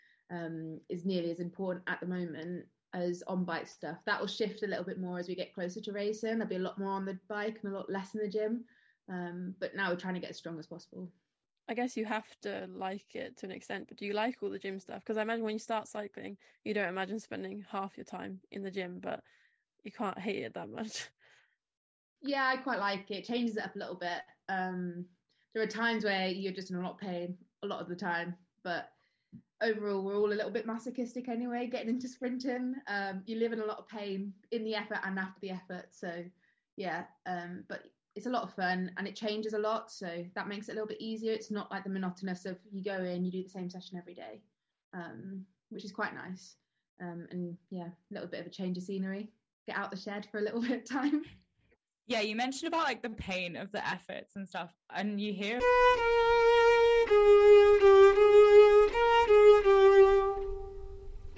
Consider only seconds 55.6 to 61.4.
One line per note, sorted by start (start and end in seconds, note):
55.60 55.97 B4
55.97 57.06 A#4
57.08 57.80 G#4
57.80 58.15 G4
58.15 58.89 G#4
58.93 59.28 A#4
59.28 59.64 G#4
59.64 60.37 G4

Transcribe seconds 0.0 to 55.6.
um, is nearly as important at the moment as on bike stuff. That will shift a little bit more as we get closer to racing. There'll be a lot more on the bike and a lot less in the gym. Um, but now we're trying to get as strong as possible. I guess you have to like it to an extent, but do you like all the gym stuff? Because I imagine when you start cycling, you don't imagine spending half your time in the gym, but you can't hate it that much. Yeah, I quite like it. Changes it up a little bit. Um, there are times where you're just in a lot of pain a lot of the time, but overall, we're all a little bit masochistic anyway. Getting into sprinting, um, you live in a lot of pain in the effort and after the effort. So, yeah, um, but it's a lot of fun and it changes a lot, so that makes it a little bit easier. It's not like the monotonous of you go in, you do the same session every day, um, which is quite nice. Um, and yeah, a little bit of a change of scenery. Get out the shed for a little bit of time. yeah you mentioned about like the pain of the efforts and stuff and you hear